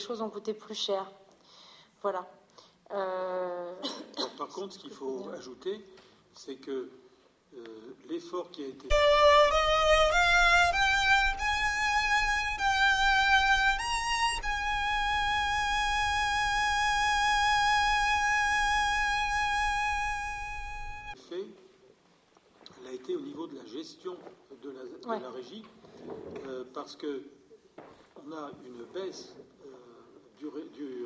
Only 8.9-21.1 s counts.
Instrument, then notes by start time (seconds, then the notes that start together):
violin
8.90 D5
9.50 D#5
10.11 F5
10.72 G5
11.38 G#5
12.57 G5
13.78 A#5
14.42 G#5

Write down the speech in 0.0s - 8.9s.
choses ont coûté plus cher. Voilà. Par contre, ce qu'il faut ajouter, c'est que euh, l'effort qui a été